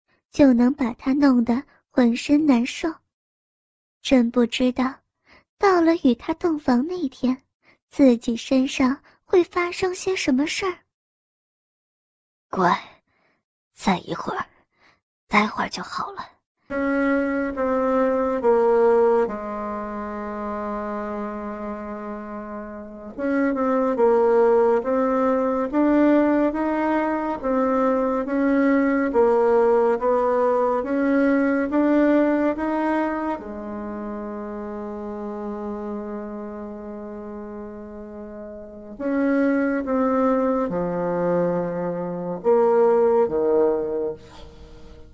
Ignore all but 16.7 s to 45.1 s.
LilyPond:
\new Staff \with { instrumentName = "bassoon" } { \time 4/4 \tempo 4 = 70 cis'4 c'4 ais4 gis4~ | gis2.~ gis8 cis'8 | c'8 ais4 c'4 d'4 dis'8~ | dis'8 c'4 cis'4 ais4 b8~ |
b8 cis'4 d'4 dis'4 gis8~ | gis1~ | gis2 cis'4 c'4 | f2 ais4 dis4 | }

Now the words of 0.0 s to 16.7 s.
就能把他弄得浑身难受。真不知道，到了与他洞房那天，自己身上会发生些什么事儿。乖，再一会儿，待会儿就好了。